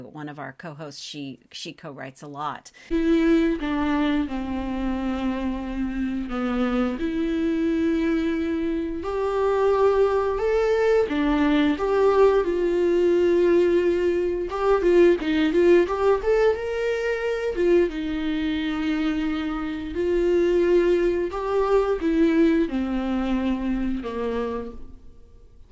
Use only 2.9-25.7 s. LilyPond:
\new Staff \with { instrumentName = "viola" } { \time 4/4 \tempo 4 = 88 e'4 d'4 c'2~ | c'4 b4 e'2~ | e'4 g'2 a'4 | d'4 g'4 f'2~ |
f'4 g'8 f'8 dis'8 f'8 g'8 a'8 | ais'4. f'8 dis'2~ | dis'4 f'2 g'4 | e'4 c'2 ais4 | }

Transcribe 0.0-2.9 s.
One of our co-hosts she she co-writes a lot